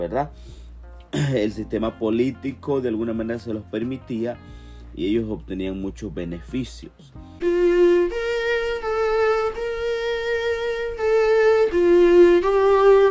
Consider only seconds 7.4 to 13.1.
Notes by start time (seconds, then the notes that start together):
7.42 F4
8.10 A#4
8.82 A4
9.55 A#4
10.97 A4
11.72 F4
12.42 G4